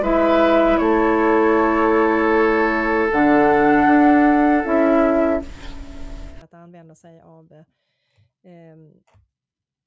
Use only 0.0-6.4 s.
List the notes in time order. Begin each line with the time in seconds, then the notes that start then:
0.00 G#3 E4 B4 E5
0.77 A3 A4 C#5
3.11 D3 D4 F#5
3.86 D4
4.64 C#4 E4 E5